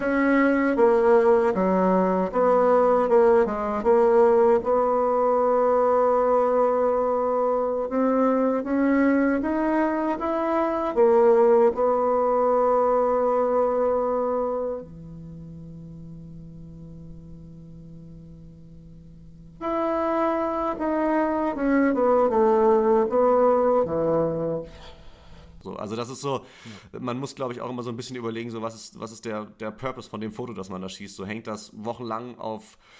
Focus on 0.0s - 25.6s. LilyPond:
\new Staff \with { instrumentName = "bassoon" } { \time 4/4 \tempo 4 = 78 cis'4 ais4 fis4 b4 | ais8 gis8 ais4 b2~ | b2~ b16 c'4 cis'8.~ | cis'16 dis'4 e'4 ais4 b8.~ |
b2.~ b16 e8.~ | e1~ | e4. e'4. dis'4 | cis'8 b8 a4 b4 e4 | }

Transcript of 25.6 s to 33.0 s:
So, also das ist so, ja. man muss glaube ich auch immer so ein bisschen überlegen, so was ist, was ist der, der Purpose von dem Foto, das man da schießt. So hängt das wochenlang auf